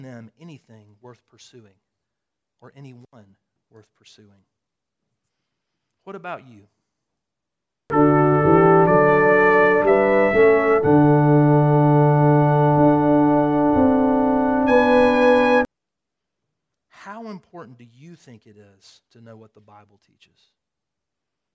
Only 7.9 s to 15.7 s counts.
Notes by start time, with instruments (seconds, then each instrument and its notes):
7.90 tuba D3, trombone D4, horn F#4, trumpet A4
8.41 tuba E3, horn G4
8.86 tuba F#3, horn A4, trumpet D5
9.83 tuba G3, horn B4, trumpet E5
10.33 tuba A3, trombone C#4, horn A4
10.82 tuba D3, trombone D4, trumpet F#5
12.76 tuba D4
13.74 tuba C4
14.66 tuba B3, horn B4, trumpet G#5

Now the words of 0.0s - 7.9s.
them anything worth pursuing or anyone worth pursuing. What about you?